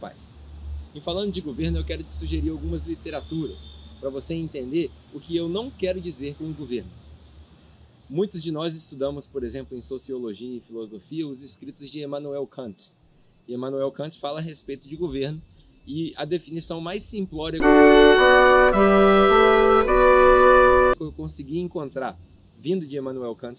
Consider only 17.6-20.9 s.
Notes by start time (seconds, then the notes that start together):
17.60 D4 F#4 A4 F#5
18.17 B3 D5
18.72 G3 G4 B4 E5
19.29 A3
19.84 B3 F#4 D5